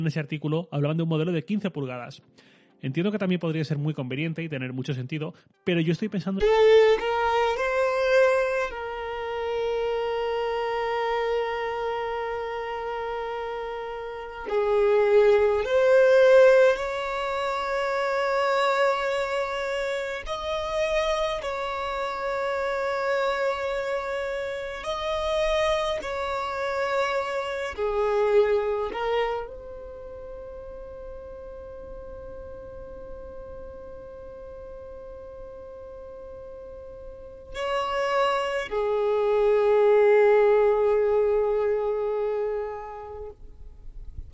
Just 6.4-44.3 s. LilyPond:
\new Staff \with { instrumentName = "violin" } { \time 4/4 \tempo 4 = 52 a'8 ais'8 c''4 ais'2~ | ais'2. gis'4 | c''4 cis''2. | dis''4 cis''2. |
dis''4 cis''4. gis'4 ais'8 | c''1~ | c''2. cis''4 | gis'1 | }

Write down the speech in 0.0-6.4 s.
en ese artículo hablaban de un modelo de 15 pulgadas. Entiendo que también podría ser muy conveniente y tener mucho sentido, pero yo estoy pensando